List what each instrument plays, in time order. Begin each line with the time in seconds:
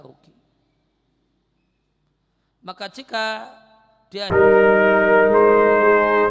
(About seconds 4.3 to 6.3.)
4.30 tuba G3, trombone D#4, trumpet A#4, horn A#4
5.27 tuba G#3, trumpet C5
5.81 horn G#4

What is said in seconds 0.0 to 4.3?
rugi. Maka jika dia